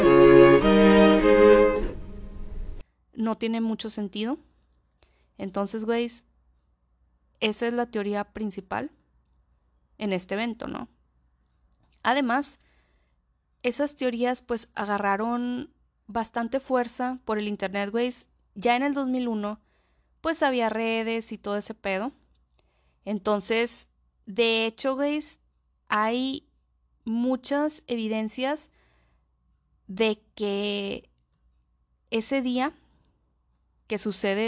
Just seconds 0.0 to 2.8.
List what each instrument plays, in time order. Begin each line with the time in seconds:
0.00 cello C#3, viola F4, violin G#4 C#5
0.59 cello G3, viola D#4, violin A#4 D#5
1.20 cello G#3, violin G#4 C5